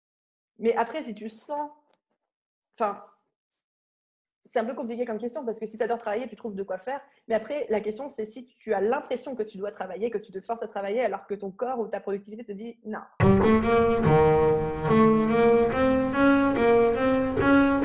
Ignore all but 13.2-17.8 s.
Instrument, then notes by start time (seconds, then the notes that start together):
double bass
13.20 G3
13.43 A3
13.62 A#3
14.05 D#3
14.88 A3
15.29 A#3
15.72 C4
16.13 C#4
16.56 A#3
16.95 C4
17.40 C#4